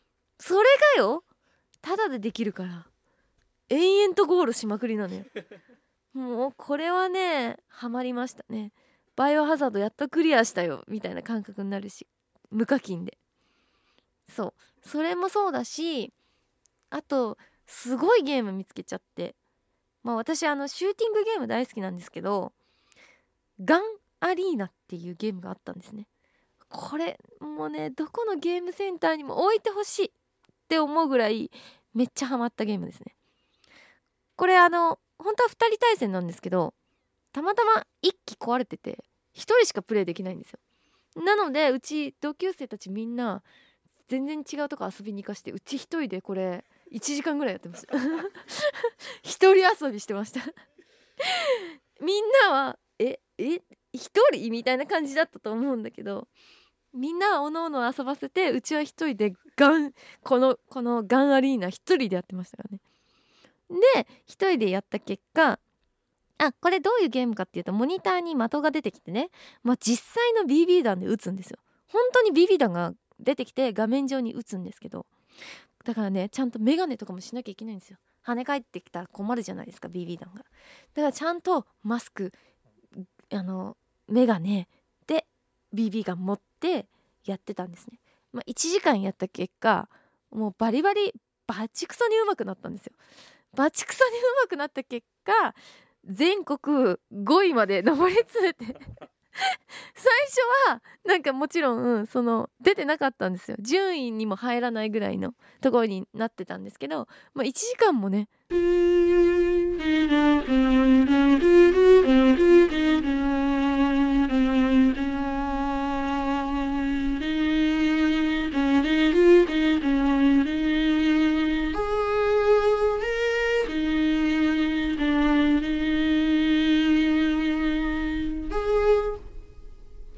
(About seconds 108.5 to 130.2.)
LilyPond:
\new Staff \with { instrumentName = "viola" } { \time 4/4 \tempo 4 = 93 f'2 dis'8 d'8 c'4 | cis'8 f'8 fis'8 c'8 f'8 dis'8 cis'4~ | cis'4 c'4 cis'2~ | cis'4. dis'2 cis'8 |
dis'8 f'8 dis'8 cis'4 dis'4.~ | dis'8 gis'2 ais'4 dis'8~ | dis'4. d'4 dis'4.~ | dis'2. gis'4 | }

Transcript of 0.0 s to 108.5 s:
それがよ。ただでできるから。延々とゴールしまくりなのよ。もうこれはねハマりましたね。バイオハザードやっとクリアしたよ。みたいな感覚になるし。無課金で。そう。それもそうだしあとすごいゲーム見つけちゃって。まあ私あのシューティングゲーム大好きなんですけどガンアリーナっていうゲームがあったんですね。これもうねどこのゲームセンターにも置いてほしいって思うぐらいめっちゃハマったゲームですね。これあの本当は2人対戦なんですけど たまたま1機壊れてて1人しかプレイできないんですよ。なのでうち同級生たちみんな 全然違うとこ遊びに行かしてうち1人でこれ1時間ぐらいやってました。一人遊びしてました。みんなはええ一人みたいな感じだったと思うんだけどみんなおのおの遊ばせてうちは一人でガンこのこのガンアリーナ一人でやってましたからね。で一人でやった結果あこれどういうゲームかっていうとモニターに的が出てきてね、まあ、実際の BB 弾で撃つんですよ。本当に BB 弾が出てきて画面上に撃つんですけど だからねちゃんとメガネとかもしなきゃいけないんですよ。跳ね返ってきたら困るじゃないですか BB 弾が。だからちゃんとマスクあのメガネで BB ガン持って やってたんですね、まあ、1時間やった結果 もうバリバリバチクソに上手くなったんですよ。バチクソに上手くなった結果 全国5位まで上り詰めて 最初はなんかもちろん、うんその出てなかったんですよ。順位にも入らないぐらいのところになってたんですけど、まあ、1時間もね